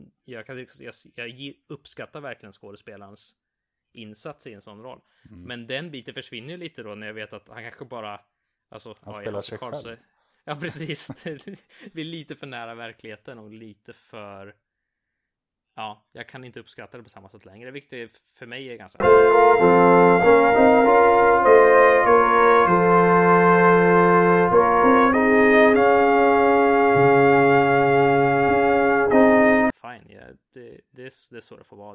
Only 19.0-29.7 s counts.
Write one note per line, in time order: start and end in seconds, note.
19.00 19.60 A3
19.00 19.58 F4
19.00 19.31 C5
19.00 21.44 F5
19.31 19.60 A#4
19.58 20.21 F3
19.58 20.20 C4
19.58 20.21 A4
20.22 20.53 A#3
20.22 20.53 C#4
20.22 21.42 A#4
20.53 20.84 C4
20.53 20.84 D#4
20.84 21.45 C#4
20.84 25.13 F4
21.42 22.04 A3
21.42 22.03 C5
21.42 22.05 D#5
22.04 22.66 A#3
22.04 22.68 A#4
22.04 22.66 C#5
22.66 24.49 F3
22.66 24.52 A4
22.66 24.50 C5
24.51 24.81 A#3
24.51 25.12 A#4
24.51 25.13 C#5
24.83 25.74 C4
25.12 25.73 D#4
25.12 29.70 G#4
25.12 25.74 D#5
25.73 29.10 C#4
25.73 26.95 C#4
25.73 29.10 F5
26.95 28.47 C#3
28.47 29.08 C#4
29.10 29.70 C4
29.10 29.70 D#4
29.10 29.70 D#5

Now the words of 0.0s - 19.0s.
Jag, kan, jag, jag uppskattar verkligen skådespelarens insats i en sån roll. Mm. Men den biten försvinner lite då när jag vet att han kanske bara... Alltså, han ja, spelar sig själv. Så, ja, precis. det blir lite för nära verkligheten och lite för... Ja, jag kan inte uppskatta det på samma sätt längre, vilket för mig är ganska